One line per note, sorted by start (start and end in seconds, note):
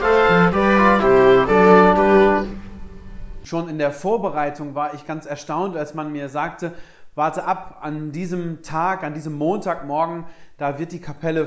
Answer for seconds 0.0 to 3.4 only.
0.00 0.25 A3
0.00 0.51 A4
0.00 0.48 C5
0.00 0.49 F5
0.28 0.52 F3
0.52 1.00 G3
0.52 0.76 G4
0.52 1.00 B4
0.52 1.02 D5
0.77 0.99 F4
0.99 1.48 C3
0.99 1.47 E4
0.99 1.45 G4
0.99 1.47 C5
1.45 1.95 F#3
1.45 2.45 D4
1.45 1.94 A4
1.45 1.95 D5
1.95 2.43 G3
1.95 2.43 G4
1.95 2.44 B4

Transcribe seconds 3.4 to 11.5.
schon in der Vorbereitung war ich ganz erstaunt, als man mir sagte, warte ab, an diesem Tag, an diesem Montagmorgen, da wird die Kapelle